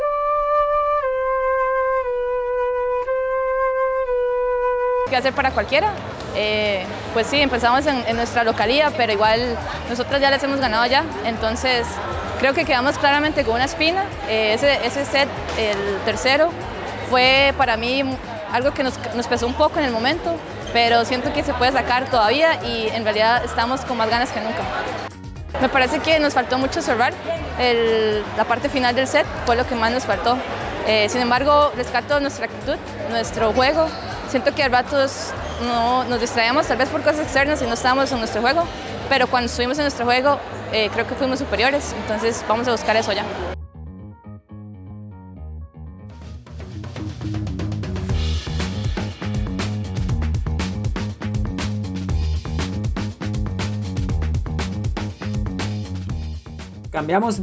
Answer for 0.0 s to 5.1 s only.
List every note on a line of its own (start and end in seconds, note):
0.00 1.02 D5
1.02 2.02 C5
2.02 3.04 B4
3.06 4.05 C5
4.05 5.07 B4